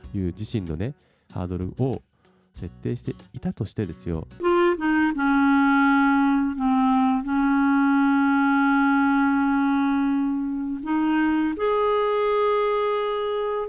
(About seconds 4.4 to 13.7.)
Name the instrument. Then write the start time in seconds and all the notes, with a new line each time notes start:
clarinet
4.40 F4
4.76 D#4
5.15 C#4
6.56 C4
7.23 C#4
10.83 D#4
11.56 G#4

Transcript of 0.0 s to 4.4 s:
いう自身のねハードルを設定していたとしてですよ。